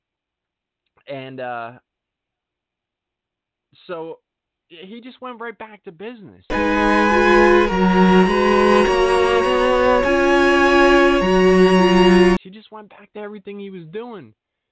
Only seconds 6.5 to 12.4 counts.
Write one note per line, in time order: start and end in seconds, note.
6.50 7.70 G#3
6.50 7.09 D#4
6.50 7.67 B4
6.50 7.70 G#5
7.11 7.68 F4
7.67 8.26 F#3
7.67 10.03 F#4
7.67 8.26 A#4
7.67 10.03 A#5
8.26 8.85 G#3
8.26 8.85 B4
8.85 9.44 A#3
8.85 12.37 C#5
9.44 10.03 B3
10.03 11.20 C#4
10.03 11.23 F4
10.03 11.21 G#5
11.20 12.37 F#3
11.20 11.79 F#4
11.20 12.37 A#5
11.79 12.37 F4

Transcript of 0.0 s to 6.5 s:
and uh, so he just went right back to business.